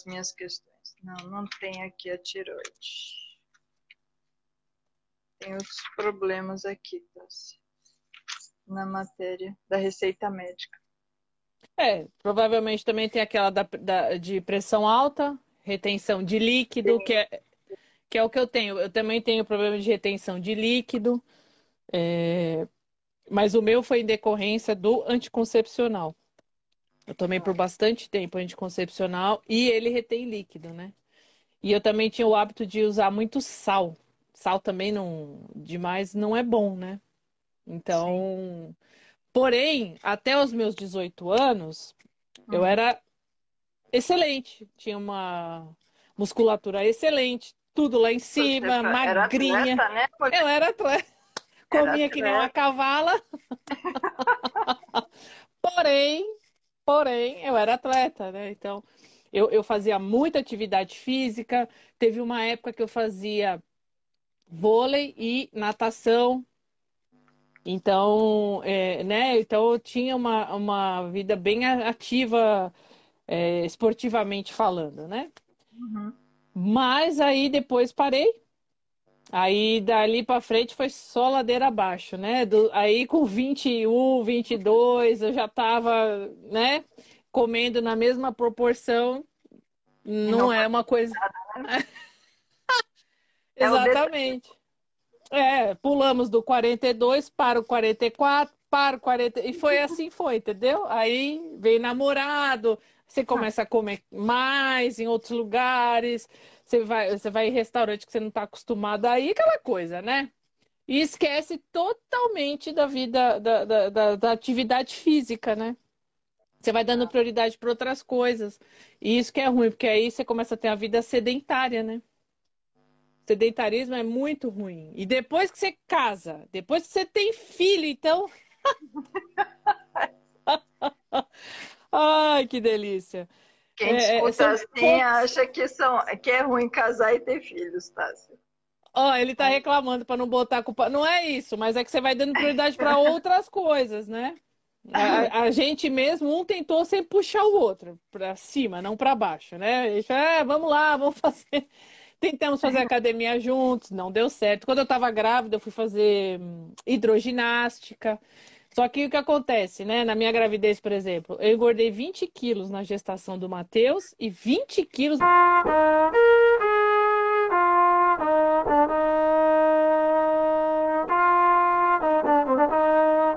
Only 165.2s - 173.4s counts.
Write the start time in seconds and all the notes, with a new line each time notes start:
165.20 F4
165.67 D#4
166.12 A#4
166.60 G#4
167.51 F4
168.19 D#4
168.68 D4
168.88 D#4
171.09 F4
172.01 D#4
172.25 D4
172.46 C4
172.57 D4
172.69 D#4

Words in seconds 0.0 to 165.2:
minhas questões. Não, não tem aqui a tiroide. Tem outros problemas aqui. Na matéria da receita médica. É, provavelmente também tem aquela da, da de pressão alta, retenção de líquido, que é, que é o que eu tenho. Eu também tenho problema de retenção de líquido. É, mas o meu foi em decorrência do anticoncepcional. Eu tomei por bastante tempo anticoncepcional e ele retém líquido, né? E eu também tinha o hábito de usar muito sal. Sal também não demais não é bom, né? Então, Sim. porém, até os meus 18 anos, eu uhum. era excelente, tinha uma musculatura excelente, tudo lá em cima, magrinha. Atleta, né? Eu era atleta. Comia que nem uma cavala. porém, porém, eu era atleta, né? Então, eu, eu fazia muita atividade física. Teve uma época que eu fazia vôlei e natação. Então, é, né? Então eu tinha uma, uma vida bem ativa, é, esportivamente falando, né? Uhum. Mas aí depois parei Aí dali para frente foi só ladeira abaixo, né? Do, aí com 21, 22, eu já tava, né, comendo na mesma proporção. Não, não é uma coisa. Né? Exatamente. É, pulamos do 42 para o 44, para o 40. E foi assim foi, entendeu? Aí veio namorado, você começa a comer mais em outros lugares. Você vai, você vai em restaurante que você não está acostumado aí, aquela coisa, né? E esquece totalmente da vida, da, da, da, da atividade física, né? Você vai dando prioridade para outras coisas. E isso que é ruim, porque aí você começa a ter a vida sedentária, né? Sedentarismo é muito ruim. E depois que você casa, depois que você tem filho, então. Ai, que delícia. Quem é, é escuta assim poucos... acha que, são, que é ruim casar e ter filhos, Tássio. Ó, oh, ele tá reclamando para não botar culpa. Não é isso, mas é que você vai dando prioridade para outras coisas, né? A, a, gente mesmo, um tentou sempre puxar o outro para cima, não para baixo, né? Ele falou, é, vamos lá, vamos fazer. Tentamos fazer academia juntos, não deu certo. Quando eu estava grávida, eu fui fazer hum, hidroginástica. Só que o que acontece, né? Na minha gravidez, por exemplo, eu engordei 20 quilos na gestação do Matheus e 20 quilos